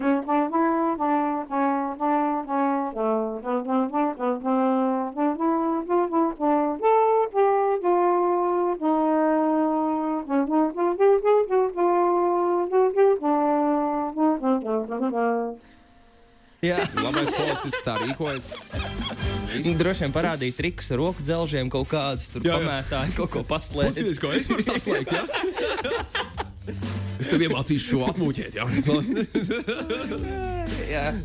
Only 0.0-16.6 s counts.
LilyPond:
\new Staff \with { instrumentName = "saxophone" } { \time 4/4 \tempo 4 = 123 cis'8 d'8 e'4 d'4 cis'4 | d'4 cis'4 a4 b8 c'8 | d'8 b8 c'4. d'8 e'4 | f'8 e'8 d'4 a'4 g'4 |
f'2 dis'2~ | dis'4 cis'8 dis'8 f'8 g'8 gis'8 fis'8 | f'2 fis'8 g'8 d'4~ | d'4 dis'8 c'8 a8 ais16 c'16 ais4 | }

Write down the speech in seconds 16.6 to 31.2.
Jā. labais policists tā rīkojas. Nu, Droši vien parādīja trikus ar roku dzelžiem, kaut kādas tur Jā, jā. pamētāji, kaut ko paslēpt. Paskatieties, ko es varu saslēgt. Ja? Es tev iemācīšu šo atmūķēt. Ja? Jā.